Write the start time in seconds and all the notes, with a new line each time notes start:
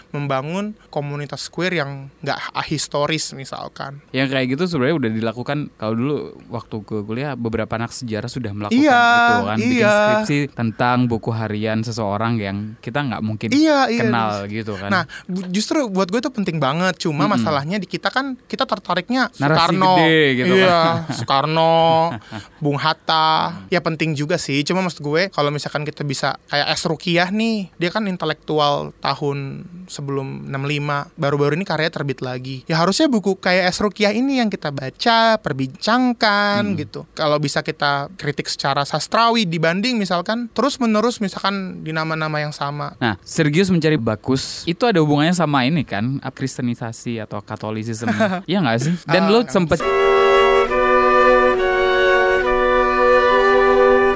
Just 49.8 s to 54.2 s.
49.80 A#3 G4 C#5 E5
50.67 B3 F#4 B4 D5
51.53 A#3 C#5 F#5
52.41 B3 B4 D5
53.28 G4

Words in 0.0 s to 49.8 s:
membangun komunitas queer yang nggak ahistoris misalkan. Yang kayak gitu sebenarnya udah dilakukan kalau dulu waktu ke kuliah beberapa anak sejarah sudah melakukan Iya, gitu kan bikin iya. skripsi tentang buku harian seseorang yang kita nggak mungkin Iya, iya. kenal gitu kan. Nah, justru buat gue itu penting banget. Cuma Mm-mm. masalahnya di kita kan kita tertariknya Narasi Soekarno, gede gitu kan. iya, Soekarno, Bung Hatta. Ya penting juga sih. Cuma maksud gue kalau misalkan kita bisa kayak S Rukiah nih, dia kan intelektual tahun sebelum 65. Baru-baru ini karya terbit lagi. Ya harusnya buku kayak S Rukiah ini yang kita baca, perbincangkan Hmm. gitu. Kalau bisa kita kritik secara sastrawi dibanding misalkan terus-menerus misalkan di nama-nama yang sama. Nah, Sergius mencari bakus itu ada hubungannya sama ini kan, kristenisasi atau katolisisme. Iya nggak sih? Dan Ah, lo sempet